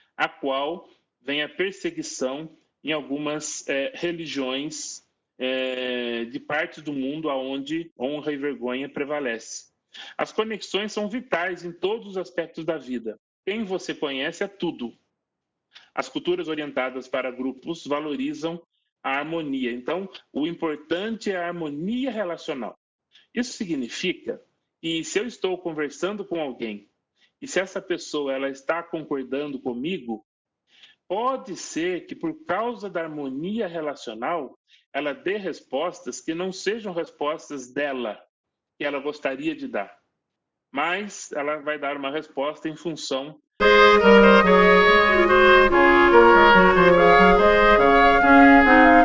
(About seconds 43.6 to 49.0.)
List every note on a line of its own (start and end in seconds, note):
43.60 44.01 G#3
43.60 44.02 G#4
43.60 43.99 C5
43.60 45.71 D#5
43.99 44.43 G3
43.99 44.20 A#4
43.99 44.43 A#4
44.22 44.43 C5
44.43 44.85 F#3
44.43 45.07 G#4
44.43 45.28 C#5
44.88 45.70 G#3
45.08 45.17 F#4
45.17 45.26 F4
45.26 45.68 F#4
45.26 45.70 C5
45.68 46.11 C#3
45.68 46.51 F4
45.68 46.11 G#4
45.68 46.96 C#5
46.11 46.32 A#3
46.11 46.74 A#4
46.34 46.53 G#3
46.53 46.74 F#3
46.53 46.95 F#4
46.75 47.17 F3
46.75 46.91 C5
46.91 48.21 G#4
46.91 47.33 C#5
46.91 47.38 F5
47.17 47.38 F#3
47.37 47.77 G#3
47.37 47.79 C5
47.37 47.79 D#5
47.77 48.18 C#3
47.77 48.21 C#5
47.77 48.63 F5
48.21 48.63 C#4
48.21 48.64 C#4
48.21 49.04 G#4
48.64 49.04 C4
48.64 49.04 D#4
48.64 48.84 F#5
48.84 49.04 F5